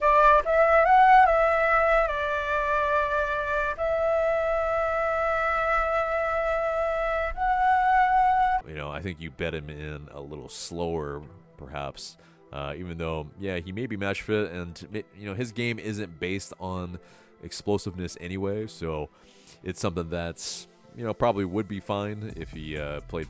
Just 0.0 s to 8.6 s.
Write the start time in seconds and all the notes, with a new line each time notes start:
0.00 D5
0.45 E5
0.85 F#5
1.26 E5
2.07 D5
3.77 E5
7.34 F#5